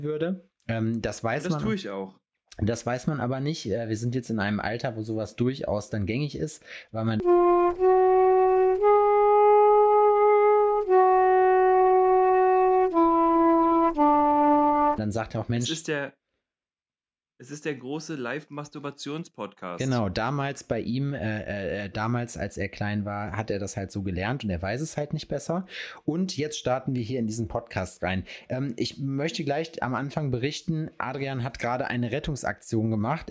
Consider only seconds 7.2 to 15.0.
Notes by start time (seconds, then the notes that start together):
7.20 F4
7.75 F#4
8.78 G#4
10.83 F#4
12.88 E4
13.92 D4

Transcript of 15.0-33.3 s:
dann sagt, auch Mensch, Es ist der, es ist der große Live-Masturbations-Podcast. Genau, damals bei ihm, äh, äh, damals als er klein war, hat er das halt so gelernt und er weiß es halt nicht besser. Und jetzt starten wir hier in diesen Podcast rein. Ähm, ich möchte gleich am Anfang berichten, Adrian hat gerade eine Rettungsaktion gemacht.